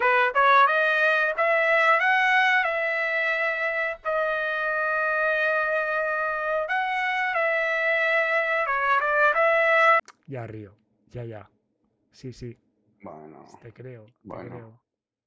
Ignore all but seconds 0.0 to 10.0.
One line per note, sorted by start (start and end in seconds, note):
0.00 0.33 B4
0.34 0.67 C#5
0.67 1.33 D#5
1.37 2.00 E5
2.00 2.64 F#5
2.64 3.97 E5
4.05 6.68 D#5
6.68 7.34 F#5
7.34 8.66 E5
8.66 8.99 C#5
9.00 9.33 D5
9.34 10.00 E5